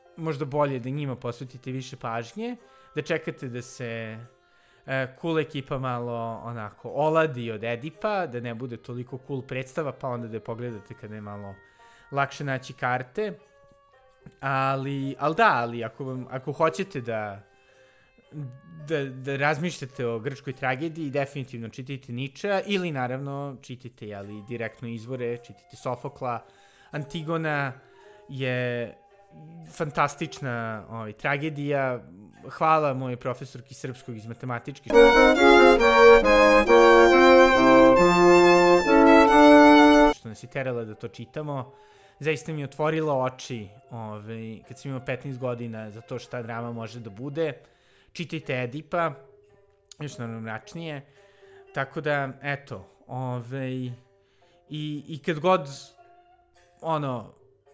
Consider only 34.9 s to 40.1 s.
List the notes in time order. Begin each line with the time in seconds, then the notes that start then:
34.90 A#3 C#4 A#4 F#5
35.14 C4 D#4
35.34 C#4 F4 G#4 F5
35.57 C4
35.76 A#3 A#4 C#5 G5
36.20 G#3 D#4 C5 G#5
36.65 A#3 F4 C#5 G5
37.08 C4 C5
37.54 C3 E4
37.95 F3 F4 A5
38.84 C#4 E4 A4
39.06 E5
39.26 D4 F#5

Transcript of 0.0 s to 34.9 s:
možda bolje da njima posvetite više pažnje, da čekate da se e, cool ekipa malo onako oladi od Edipa, da ne bude toliko cool predstava, pa onda da je pogledate kada je malo lakše naći karte. Ali, ali da, ali ako, vam, ako hoćete da, da, da razmišljate o grčkoj tragediji, definitivno čitajte Niča ili naravno čitajte ali, direktno izvore, čitajte Sofokla. Antigona je fantastična ovaj, tragedija. Hvala mojoj profesorki srpskog iz matematički